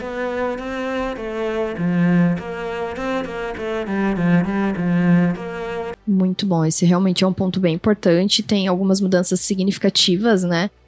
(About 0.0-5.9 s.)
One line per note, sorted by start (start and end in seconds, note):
0.00 0.58 B3
0.58 1.16 C4
1.16 1.76 A3
1.77 2.37 F3
2.38 2.96 A#3
2.96 3.25 C4
3.25 3.54 A#3
3.57 3.86 A3
3.86 4.16 G3
4.16 4.44 F3
4.44 4.74 G3
4.76 5.35 F3
5.35 5.94 A#3